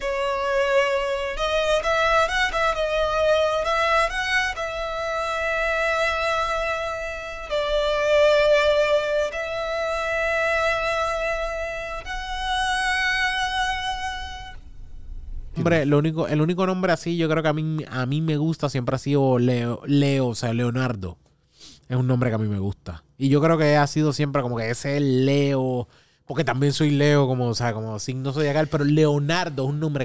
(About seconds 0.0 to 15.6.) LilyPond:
\new Staff \with { instrumentName = "violin" } { \time 4/4 \tempo 4 = 132 cis''2. dis''4 | e''4 fis''8 e''8 dis''2 | e''4 fis''4 e''2~ | e''1~ |
e''8 d''2.~ d''8~ | d''8 e''2.~ e''8~ | e''2~ e''8 fis''4.~ | fis''1 | }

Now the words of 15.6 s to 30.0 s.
nombre, lo único, el único nombre así, yo creo que a mí, a mí me gusta, siempre ha sido Leo, Leo, o sea, Leonardo. Es un nombre que a mí me gusta. Y yo creo que ha sido siempre como que ese es Leo. Porque también soy Leo, como, o sea, como signo zodiacal, pero Leonardo es un nombre